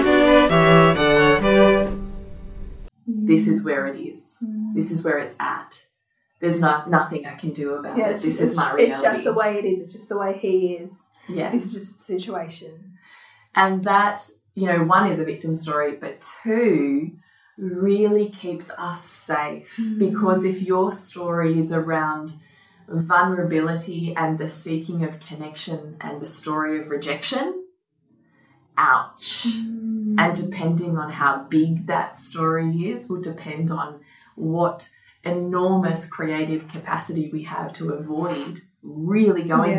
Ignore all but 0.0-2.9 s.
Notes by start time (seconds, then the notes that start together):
0.00 B3 D4 F#4 D5
0.26 B4
0.49 E3 G4 C#5 E5
0.95 D3 A4 D5 F#5
1.18 C#5
1.39 G3 G4 B4 D5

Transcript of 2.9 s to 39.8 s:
This mm. is where it is. Mm. This is where it's at. There's not nothing I can do about Yeah, it. it's This just, is my reality. it's just the way it is. It's just the way he is. yeah. This is just the situation. And that, you know, one is a victim story, but two really keeps us safe mm-hmm. because if your story is around vulnerability and the seeking of connection and the story of rejection, ouch. Mm-hmm. And depending on how big that story is, will depend on what enormous creative capacity we have to avoid really going there.